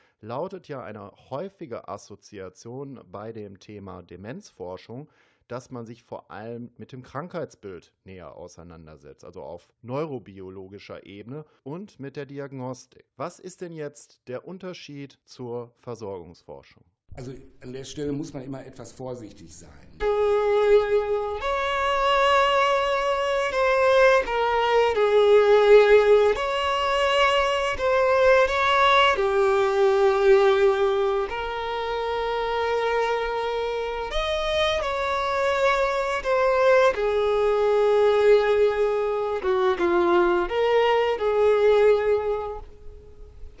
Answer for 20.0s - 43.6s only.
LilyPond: \new Staff \with { instrumentName = "violin" } { \time 4/4 \tempo 4 = 85 gis'2 cis''2~ | cis''4 c''4 ais'4 gis'4~ | gis'4 cis''2 c''4 | cis''4 g'2. |
ais'1 | dis''4 cis''2 c''4 | gis'2.~ gis'8 fis'8 | f'4 ais'4 gis'2 | }